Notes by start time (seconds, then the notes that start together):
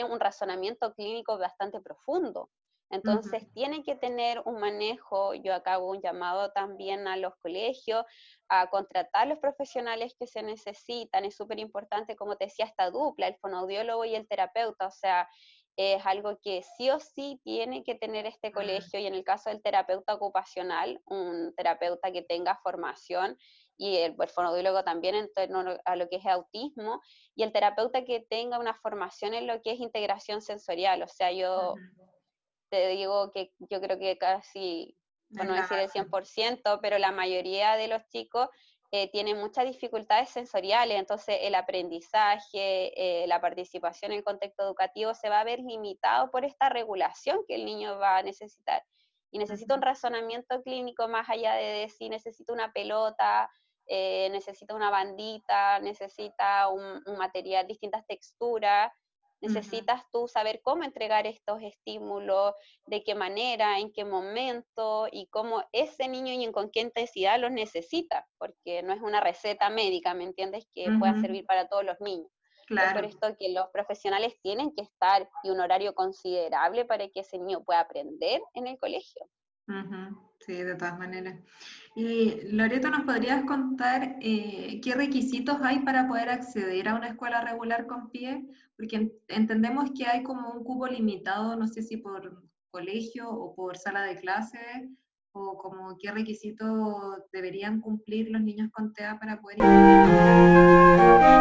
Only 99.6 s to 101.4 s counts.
99.60 G3 E4 A#4 G5
100.05 F3 F4 G#4 G#5
100.25 A#4
100.53 C5
100.96 A#3 C#5 G5
101.20 C4 D#4 D#5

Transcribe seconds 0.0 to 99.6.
un razonamiento clínico bastante profundo. Entonces, tiene que tener un manejo, yo acá hago un llamado también a los colegios, a contratar los profesionales que se necesitan, es súper importante, como te decía, esta dupla, el fonoaudiólogo y el terapeuta, o sea, es algo que sí o sí tiene que tener este colegio y en el caso del terapeuta ocupacional, un terapeuta que tenga formación y el, el también en torno a lo que es autismo y el terapeuta que tenga una formación en lo que es integración sensorial, o sea, yo te digo que yo creo que casi, por no decir el 100%, pero la mayoría de los chicos eh, tiene muchas dificultades sensoriales, entonces el aprendizaje, eh, la participación en contexto educativo se va a ver limitado por esta regulación que el niño va a necesitar. Y necesita un razonamiento clínico más allá de decir necesito una pelota, eh, necesita una bandita, necesita un, un material, distintas texturas, Necesitas tú saber cómo entregar estos estímulos, de qué manera, en qué momento y cómo ese niño y con qué intensidad los necesita, porque no es una receta médica, ¿me entiendes? Que pueda servir para todos los niños. Es por esto que los profesionales tienen que estar y un horario considerable para que ese niño pueda aprender en el colegio. Sí, de todas maneras. Y Loreto, ¿nos podrías contar eh, qué requisitos hay para poder acceder a una escuela regular con pie? Porque entendemos que hay como un cupo limitado, no sé si por colegio o por sala de clase, o como qué requisitos deberían cumplir los niños con TEA para poder